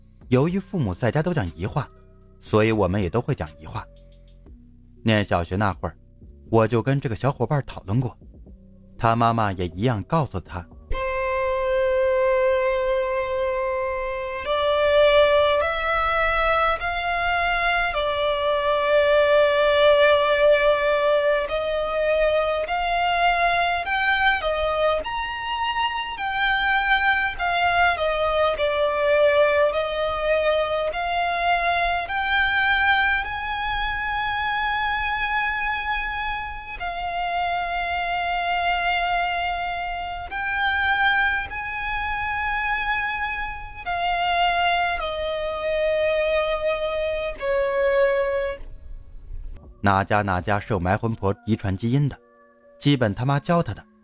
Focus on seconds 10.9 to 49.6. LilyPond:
\new Staff \with { instrumentName = "violin" } { \time 4/4 \tempo 4 = 51 c''2. d''4 | e''4 f''4 d''2~ | d''4 dis''4 f''4 g''8 dis''8 | ais''4 g''4 f''8 dis''8 d''4 |
dis''4 f''4 g''4 gis''4~ | gis''2 f''2~ | f''4 g''4 gis''2 | f''4 dis''2 cis''4 | }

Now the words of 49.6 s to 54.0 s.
哪家哪家是有埋魂婆遗传基因的，基本他妈教他的，